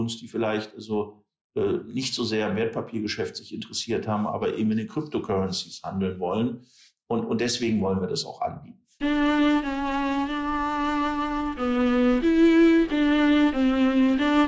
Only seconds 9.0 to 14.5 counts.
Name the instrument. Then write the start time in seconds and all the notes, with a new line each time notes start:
viola
9.01 D4
9.63 C#4
10.28 D4
11.57 B3
12.22 E4
12.90 D4
13.52 C4
14.18 D4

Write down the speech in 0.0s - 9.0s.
uns, die vielleicht also äh, nicht so sehr im Wertpapiergeschäft sich interessiert haben, aber eben in den Cryptocurrencies handeln wollen. Und, und deswegen wollen wir das auch anbieten.